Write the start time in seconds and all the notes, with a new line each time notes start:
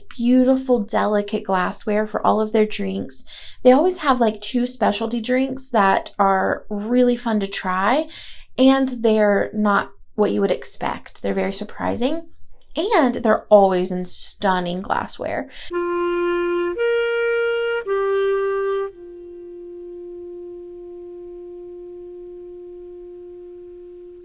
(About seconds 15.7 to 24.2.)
15.70 F4
16.75 A#4
17.85 G4
18.89 F4